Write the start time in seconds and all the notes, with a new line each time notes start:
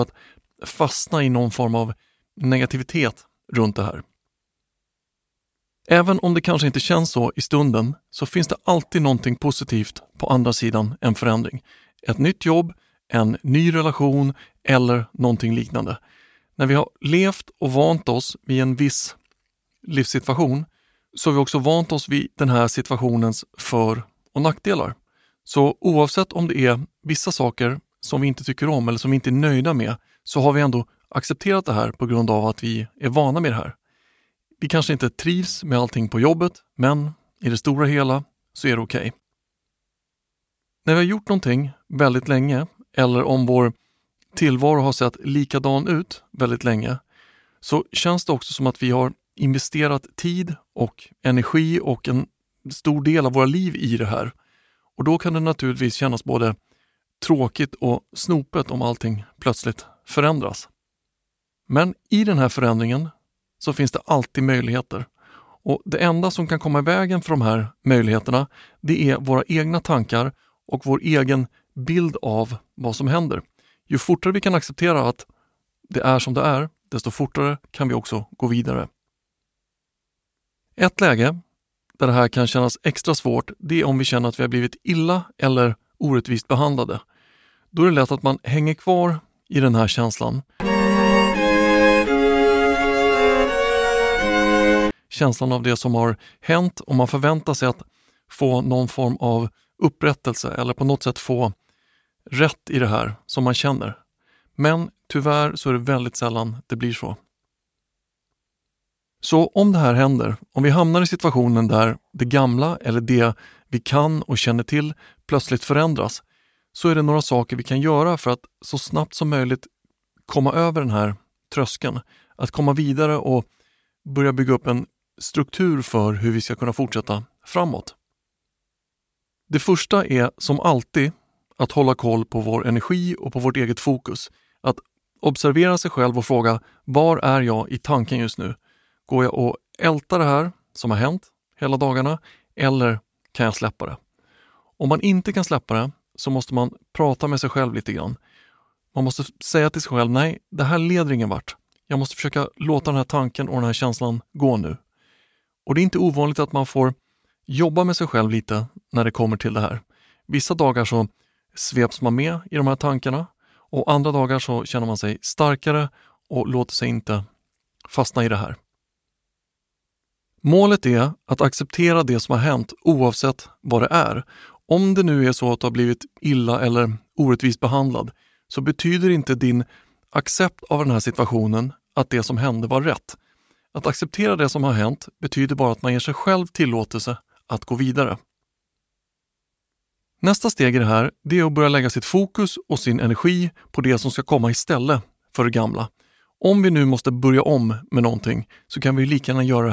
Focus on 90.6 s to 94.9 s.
90.60 G3 A#3 C#5 A#5
91.33 G#3 D#4 C5 G#5
92.04 C#4 G#4 F5
92.79 G#4 C#5
93.13 C4
93.46 A#3 A#4 F#5
94.18 G#3 D#4 C5